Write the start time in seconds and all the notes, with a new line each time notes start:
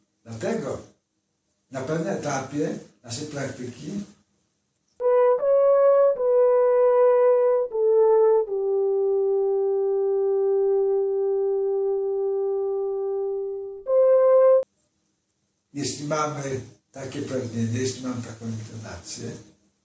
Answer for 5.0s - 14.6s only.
5.00 B4
5.38 C#5
6.16 B4
7.70 A4
8.47 G4
13.86 C5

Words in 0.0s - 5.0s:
Dlatego na pewnym etapie naszej praktyki,